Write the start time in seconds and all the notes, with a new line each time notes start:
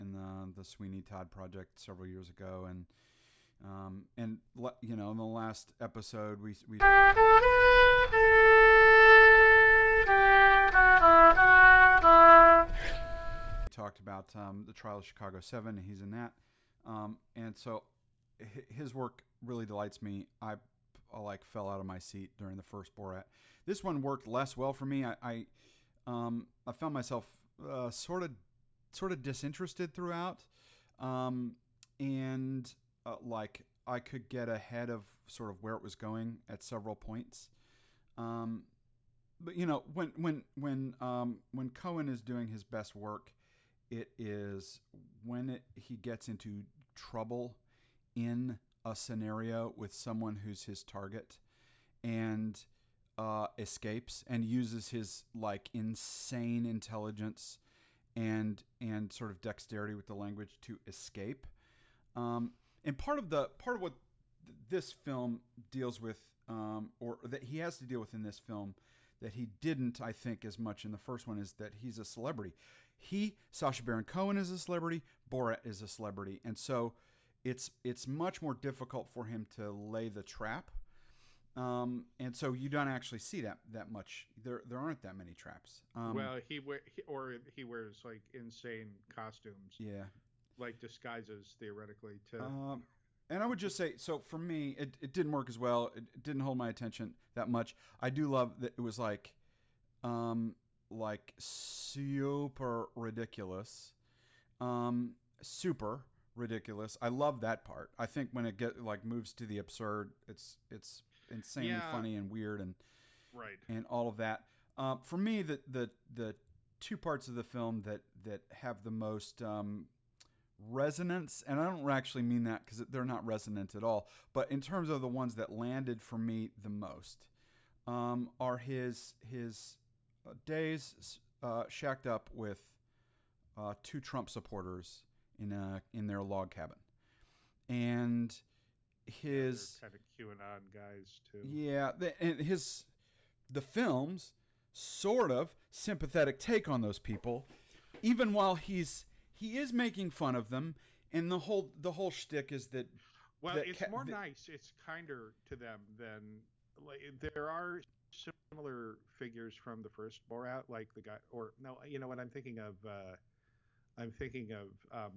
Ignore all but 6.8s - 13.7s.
6.80 G4
7.16 A4
7.41 B4
8.12 A4
10.06 G4
10.72 F#4
11.00 E4
11.36 F#4
12.01 E4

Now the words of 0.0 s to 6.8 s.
in the the Sweeney Todd project several years ago, and um, and you know, in the last episode we we